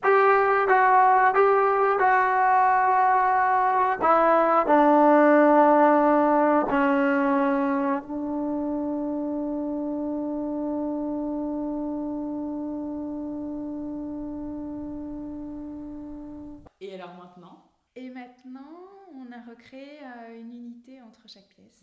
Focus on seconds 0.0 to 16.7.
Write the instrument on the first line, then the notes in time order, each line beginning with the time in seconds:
trombone
0.03 G4
0.68 F#4
1.34 G4
1.99 F#4
4.01 E4
4.66 D4
6.69 C#4
8.02 D4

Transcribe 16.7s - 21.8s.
Et alors maintenant? Et maintenant, on a recréé euh, une unité entre chaque pièce.